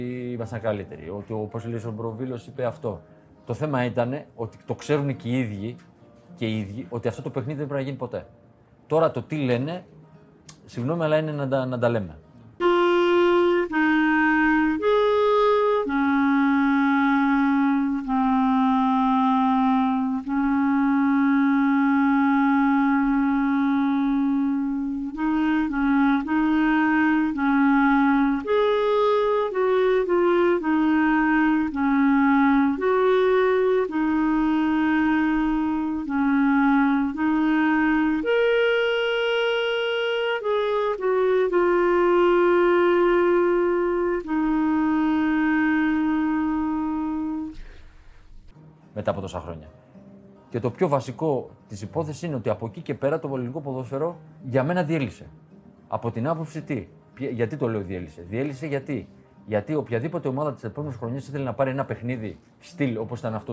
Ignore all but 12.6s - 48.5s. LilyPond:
\new Staff \with { instrumentName = "clarinet" } { \time 4/4 \tempo 4 = 55 f'4 dis'4 gis'4 cis'4~ | cis'4 c'2 cis'4~ | cis'2.~ cis'8 dis'8 | cis'8 dis'4 cis'4 gis'4 fis'8 |
f'8 dis'4 cis'4 fis'4 dis'8~ | dis'4. cis'4 dis'4 ais'8~ | ais'4. gis'8 fis'8 f'4.~ | f'4 dis'2. | }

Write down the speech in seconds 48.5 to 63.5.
μετά από τόσα χρόνια. Και το πιο βασικό της υπόθεσης είναι ότι από εκεί και πέρα το ελληνικό ποδόσφαιρο για μένα διέλυσε. Από την άποψη τι; Ποια- Γιατί το λέω διέλυσε; Διέλυσε γιατί; Γιατί οποιαδήποτε ομάδα της επόμενης χρονιάς ήθελε να πάρει ένα παιχνίδι στυλ όπως ήταν αυτό